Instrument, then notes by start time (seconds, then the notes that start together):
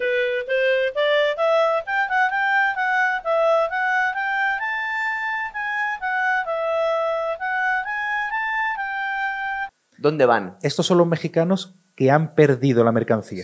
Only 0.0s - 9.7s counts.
clarinet
0.00 B4
0.47 C5
0.94 D5
1.36 E5
1.86 G5
2.09 F#5
2.30 G5
2.75 F#5
3.23 E5
3.69 F#5
4.14 G5
4.59 A5
5.53 G#5
6.00 F#5
6.45 E5
7.38 F#5
7.84 G#5
8.30 A5
8.76 G5